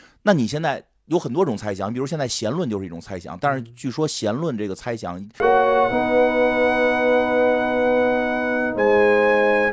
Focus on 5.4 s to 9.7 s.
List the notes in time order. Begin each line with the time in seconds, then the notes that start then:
5.40 A#3 F#4 C#5 F#5
5.89 B3 D#4 B4
8.75 G#3 C5 G#5